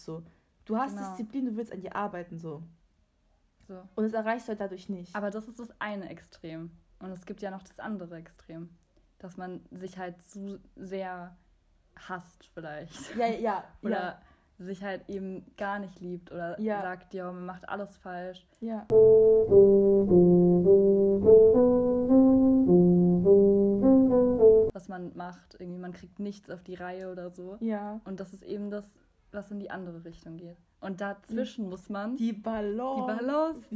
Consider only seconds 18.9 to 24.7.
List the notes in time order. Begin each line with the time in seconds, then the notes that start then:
18.90 A3
19.49 G3
20.09 F3
20.64 G3
21.24 A3
21.53 B3
22.08 C4
22.66 F3
23.24 G3
23.82 C4
24.09 B3
24.38 A3